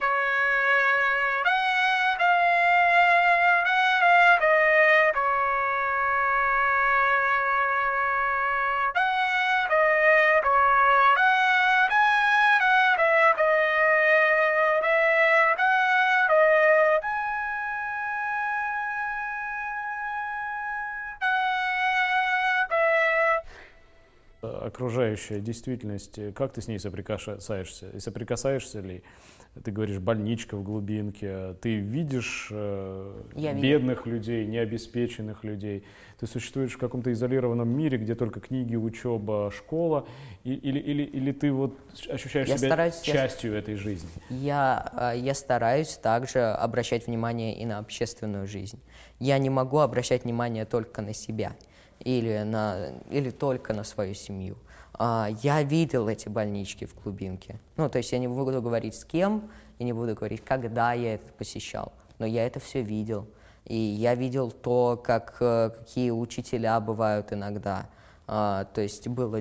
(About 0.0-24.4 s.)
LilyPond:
\new Staff \with { instrumentName = "trumpet" } { \time 4/4 \tempo 4 = 82 cis''2 fis''4 f''4~ | f''4 fis''8 f''8 dis''4 cis''4~ | cis''1~ | cis''16 fis''4 dis''4 cis''4 fis''8.~ |
fis''16 gis''4 fis''8 e''8 dis''4.~ dis''16~ | dis''16 e''4 fis''4 dis''4 gis''8.~ | gis''1~ | gis''4 fis''2 e''4 | }